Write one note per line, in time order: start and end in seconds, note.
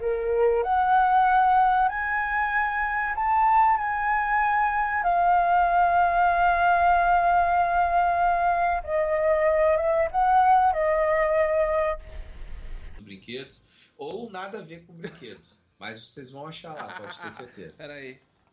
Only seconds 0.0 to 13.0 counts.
0.00 0.63 A#4
0.63 1.88 F#5
1.88 3.14 G#5
3.15 3.77 A5
3.77 5.03 G#5
5.03 8.82 F5
8.83 9.76 D#5
9.76 10.08 E5
10.11 10.73 F#5
10.73 11.99 D#5